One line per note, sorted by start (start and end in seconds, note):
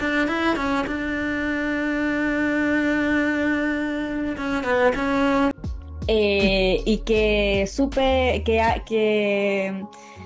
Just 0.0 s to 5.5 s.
0.00 0.27 D4
0.27 0.56 E4
0.56 0.85 C#4
0.87 4.36 D4
4.37 4.63 C#4
4.63 4.92 B3
4.95 5.51 C#4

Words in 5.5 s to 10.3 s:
y que supe que, que,